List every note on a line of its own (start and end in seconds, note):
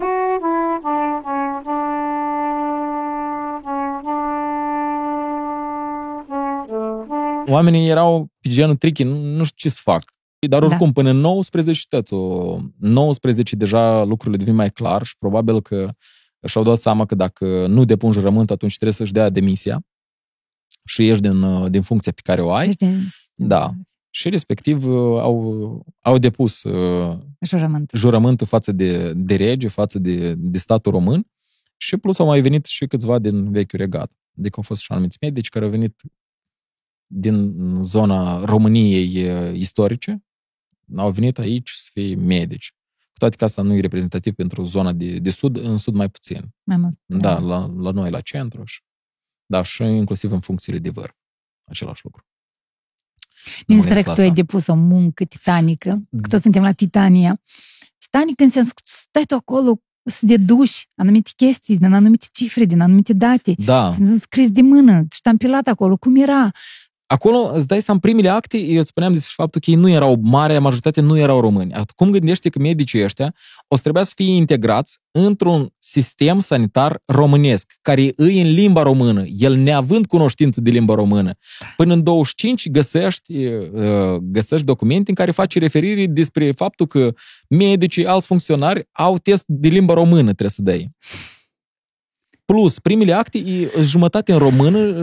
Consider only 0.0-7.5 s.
0.00 0.39 F#4
0.39 0.79 E4
0.81 1.21 D4
1.21 1.61 C#4
1.62 3.61 D4
3.61 4.01 C#4
4.01 6.23 D4
6.25 6.65 C#4
6.65 7.05 A3
7.06 7.46 D4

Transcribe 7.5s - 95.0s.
Oamenii erau pe genul tricky, nu, nu știu ce să fac. Dar oricum, da. până în 19 tăți, o 19 deja lucrurile devin mai clar și probabil că și-au dat seama că dacă nu depun jurământ, atunci trebuie să-și dea demisia și ieși din, din funcția pe care o ai. Da. Și respectiv au, au depus jurământul, jurământul față de, de rege, față de, de statul român și plus au mai venit și câțiva din vechiul regat. Adică au fost și anumiți medici care au venit din zona României istorice, au venit aici să fie medici. Cu toate că asta nu e reprezentativ pentru zona de, de sud, în sud mai puțin. Mai mult. Da, la, la noi, la centru. Și, da, și inclusiv în funcțiile de vârf. Același lucru. Mi se pare că tu ai depus o muncă titanică, că toți suntem la Titania. Titanic înseamnă că stai tu acolo să deduci anumite chestii, din anumite cifre, din anumite date. Da. Scris de mână, ștampilat acolo, cum era. Acolo, îți dai seama, primele acte, eu îți spuneam despre faptul că ei nu erau, marea majoritate nu erau români. Acum gândește că medicii ăștia o să trebuia să fie integrați într-un sistem sanitar românesc, care îi în limba română, el neavând cunoștință de limba română. Până în 25 găsești, găsești documente în care faci referire despre faptul că medicii, alți funcționari au test de limba română, trebuie să dai. Plus, primele acte e jumătate în română,